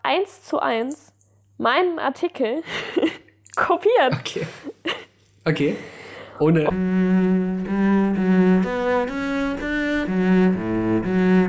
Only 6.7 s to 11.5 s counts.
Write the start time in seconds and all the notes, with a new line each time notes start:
6.70 F#3
7.67 G3
8.16 F#3
8.63 B3
9.08 C#4
9.61 D4
10.07 F#3
10.55 A2
11.04 F#3